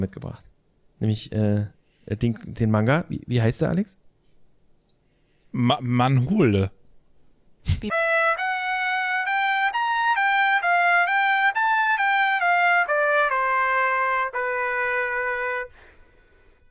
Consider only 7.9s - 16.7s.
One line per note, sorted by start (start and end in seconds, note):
7.90 8.35 E5
8.37 9.26 F#5
9.26 9.71 G5
9.73 10.16 A#5
10.16 10.61 G5
10.61 11.06 F5
11.06 11.52 G5
11.54 11.98 A5
11.98 12.40 G5
12.40 12.85 F5
12.87 13.30 D5
13.30 14.31 C5
14.33 15.68 B4